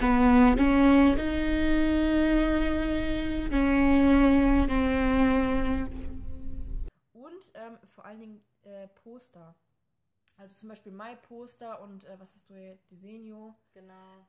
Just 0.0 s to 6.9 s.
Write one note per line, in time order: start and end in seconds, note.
0.00 0.57 B3
0.57 1.16 C#4
1.17 3.50 D#4
3.50 4.68 C#4
4.68 5.86 C4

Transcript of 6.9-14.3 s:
Und ähm, vor allen Dingen äh, Poster. Also zum Beispiel My Poster und äh, was ist du hier? Disenio. Genau.